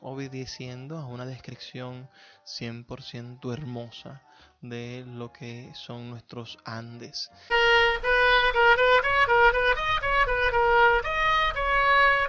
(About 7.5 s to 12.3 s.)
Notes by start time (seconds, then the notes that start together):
7.50 A#4
8.03 B4
8.54 A#4
8.76 B4
9.02 C#5
9.27 A#4
9.52 B4
9.75 D#5
10.01 C#5
10.26 B4
10.52 A#4
11.03 D#5
11.54 C#5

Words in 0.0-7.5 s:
Obedeciendo a una descripción 100% hermosa de lo que son nuestros Andes